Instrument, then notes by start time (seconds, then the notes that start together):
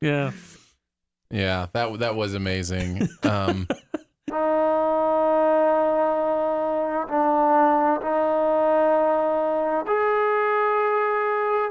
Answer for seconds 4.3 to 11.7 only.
trombone
4.30 D#4
7.08 D4
8.00 D#4
9.86 G#4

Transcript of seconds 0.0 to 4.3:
yeah. Yeah, that that was amazing. Um,